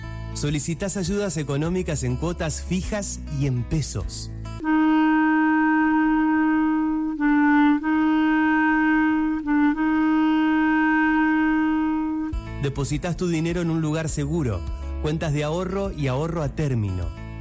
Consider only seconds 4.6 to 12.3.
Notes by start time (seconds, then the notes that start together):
4.60 D#4
7.16 D4
7.79 D#4
9.42 D4
9.73 D#4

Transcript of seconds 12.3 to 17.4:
Depositas tu dinero en un lugar seguro, cuentas de ahorro y ahorro a término.